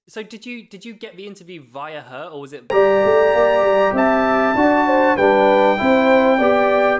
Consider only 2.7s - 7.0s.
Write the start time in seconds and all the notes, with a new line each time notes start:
2.70 G3 G4 D5 A#5
3.04 A3
3.34 A#3
3.61 G3
3.92 C4 E5 A5
4.55 D4 F#4 D5
4.87 C5
5.16 G3 D4 B4 G5
5.77 C4 E4 C5
6.37 B3 G4 D5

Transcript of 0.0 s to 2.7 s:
so did you did you get the interview via her or was it